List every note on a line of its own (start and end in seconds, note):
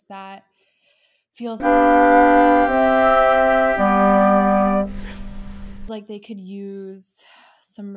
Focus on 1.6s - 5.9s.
1.60 2.66 B3
1.60 2.69 D4
1.60 4.88 G4
1.60 2.68 F5
2.66 3.75 C4
2.66 3.76 C4
2.66 3.77 E5
3.76 4.87 G3
3.76 4.85 B3
3.76 4.86 D5